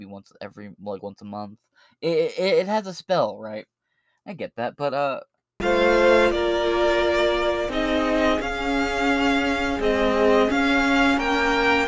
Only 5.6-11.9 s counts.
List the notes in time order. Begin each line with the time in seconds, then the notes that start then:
5.60 A3 F4 C5 F5
6.30 A#3 A#4 D5
7.68 C4 D#4 G#4 D#5
8.40 C#4 F5
9.78 G#3 C4 D#5
10.48 C#4 F5
11.17 A#3 A#4 G5